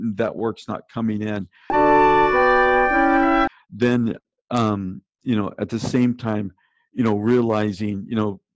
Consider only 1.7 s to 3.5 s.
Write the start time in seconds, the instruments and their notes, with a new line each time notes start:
1.70 bassoon D3, clarinet F#4, oboe D5, flute A5
2.29 bassoon B3, flute G5
2.89 bassoon C#4, clarinet E4
3.21 oboe E5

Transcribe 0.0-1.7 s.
that work's not coming in.